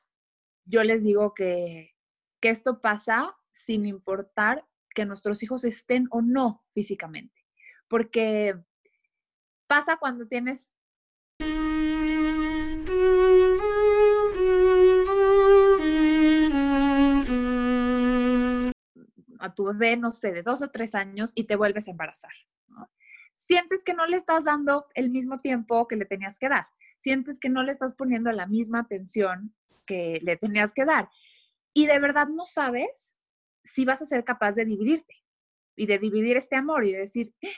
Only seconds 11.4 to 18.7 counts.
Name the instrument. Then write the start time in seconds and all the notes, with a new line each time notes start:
viola
11.40 D#4
12.87 F#4
13.59 G#4
14.34 F#4
15.06 G4
15.78 D#4
16.50 C#4
17.27 B3